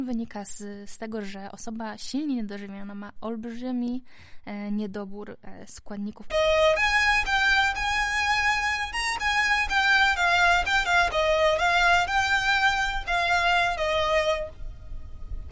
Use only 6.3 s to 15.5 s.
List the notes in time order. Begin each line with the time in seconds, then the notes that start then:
6.30 D#5
6.76 G#5
7.25 G5
7.75 G#5
8.92 A#5
9.19 G#5
9.69 G5
10.16 F5
10.65 G5
10.85 F5
11.11 D#5
11.58 F5
12.07 G5
13.07 F5
13.77 D#5